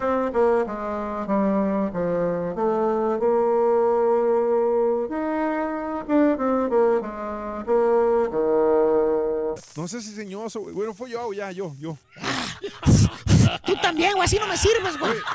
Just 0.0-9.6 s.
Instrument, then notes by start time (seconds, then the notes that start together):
bassoon
0.00 C4
0.33 A#3
0.66 G#3
1.26 G3
1.93 F3
2.55 A3
3.19 A#3
5.08 D#4
6.07 D4
6.37 C4
6.69 A#3
7.00 G#3
7.66 A#3
8.30 D#3